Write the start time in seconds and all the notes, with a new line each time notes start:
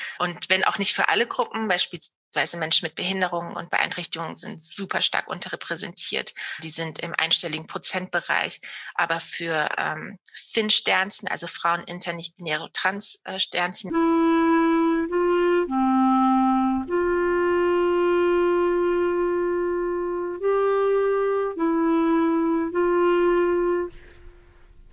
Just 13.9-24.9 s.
13.90 E4
15.08 F4
15.66 C4
16.87 F4
20.40 G4
21.56 E4
22.71 F4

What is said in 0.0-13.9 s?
Und wenn auch nicht für alle Gruppen, beispielsweise Menschen mit Behinderungen und Beeinträchtigungen sind super stark unterrepräsentiert. Die sind im einstelligen Prozentbereich. Aber für ähm, FIN-Sternchen, also Frauen, inter, nicht-binäre, trans-Sternchen,